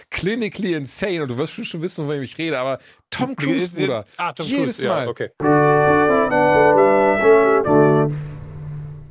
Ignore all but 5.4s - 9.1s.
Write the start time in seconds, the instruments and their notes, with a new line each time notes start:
5.40 tuba D3, trombone F#4, horn A4, trumpet D5
5.86 tuba D4
6.08 tuba C4, trombone E4
6.29 tuba B3, trombone D4, horn B4, trumpet F#5
6.53 tuba A3
6.74 tuba G3, trumpet E5
7.18 tuba A3, trombone C#4, horn A4
7.43 horn G4
7.63 tuba D3, trombone A3, horn F#4, trumpet D5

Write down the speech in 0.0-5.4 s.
clinically insane. Und du wirst schon wissen, von wem ich rede, aber Tom Cruise, Bruder, Ah, Tom jedes Cruise, ja, Mal, okay.